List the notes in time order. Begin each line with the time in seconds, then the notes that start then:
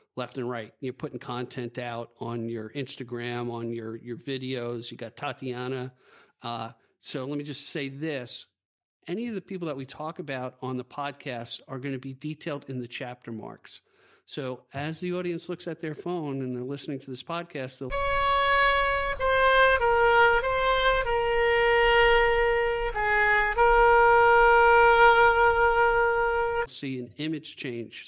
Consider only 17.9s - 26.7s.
17.90 C#5
19.19 C5
19.79 A#4
20.42 C5
21.04 A#4
22.94 G#4
23.56 A#4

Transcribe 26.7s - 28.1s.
see an image change.